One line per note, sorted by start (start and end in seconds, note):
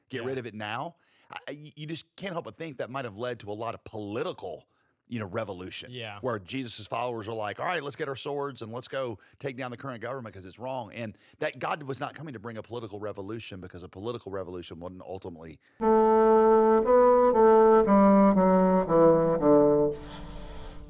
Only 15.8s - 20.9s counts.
15.80 16.82 A3
16.84 17.32 B3
17.32 17.83 A3
17.86 18.34 G3
18.34 18.85 F#3
18.86 19.37 E3
19.39 19.90 D3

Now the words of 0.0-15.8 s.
Get Yeah. rid of it now," I, you just can't help but think that might have led to a lot of political. You know, revolution. Yeah. Where Jesus' followers are like, all right, let's get our swords and let's go take down the current government because it's wrong. And that God was not coming to bring a political revolution because a political revolution wouldn't ultimately